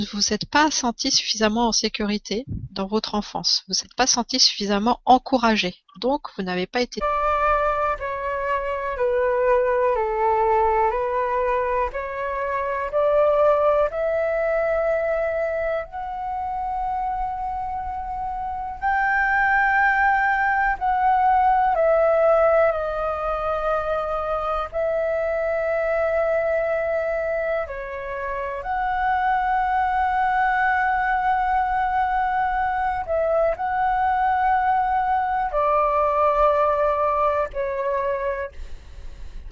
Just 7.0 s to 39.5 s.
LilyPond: \new Staff \with { instrumentName = "flute" } { \time 4/4 \tempo 4 = 61 d''4 cis''4 b'4 a'4 | b'4 cis''4 d''4 e''4~ | e''4 fis''2. | g''2 fis''4 e''4 |
dis''2 e''2~ | e''4 cis''4 fis''2~ | fis''2~ fis''8 e''8 fis''4~ | fis''4 d''2 cis''4 | }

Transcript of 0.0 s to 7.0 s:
vous êtes pas senti suffisamment en sécurité dans votre enfance. Vous n'êtes pas senti suffisamment encouragé. Donc, vous n'avez pas été